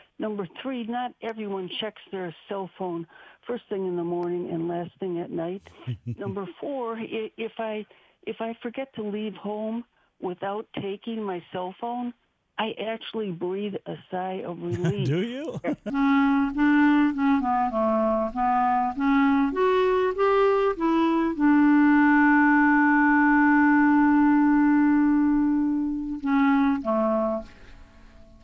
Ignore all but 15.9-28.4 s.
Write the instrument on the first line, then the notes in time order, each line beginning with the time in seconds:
clarinet
15.90 C#4
16.54 D4
17.13 C#4
17.40 B3
17.70 A3
18.33 B3
18.96 C#4
19.52 F#4
20.15 G4
20.76 E4
21.35 D4
26.20 C#4
26.81 A3